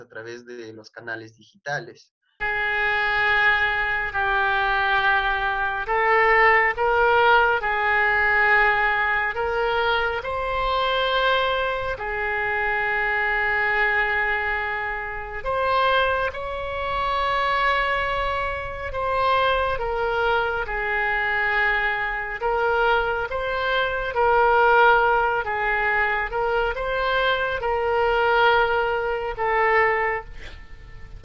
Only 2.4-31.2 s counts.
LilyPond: \new Staff \with { instrumentName = "oboe" } { \time 4/4 \tempo 4 = 69 gis'2 g'2 | a'4 ais'4 gis'2 | ais'4 c''2 gis'4~ | gis'2. c''4 |
cis''2. c''4 | ais'4 gis'2 ais'4 | c''4 ais'4. gis'4 ais'8 | c''4 ais'2 a'4 | }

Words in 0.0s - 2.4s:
a través de los canales digitales.